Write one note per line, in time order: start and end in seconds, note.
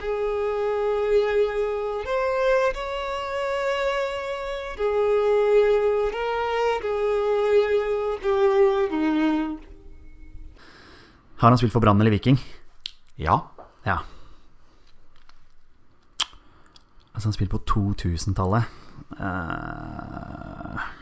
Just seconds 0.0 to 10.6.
0.00 2.05 G#4
2.05 2.73 C5
2.74 4.76 C#5
4.76 6.13 G#4
6.13 6.81 A#4
6.81 8.18 G#4
8.22 8.89 G4
8.89 9.58 D#4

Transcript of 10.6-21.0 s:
Har han spilt for Brann eller Viking? Ja. Ja. Altså, han spilte på 2000-tallet. Uh...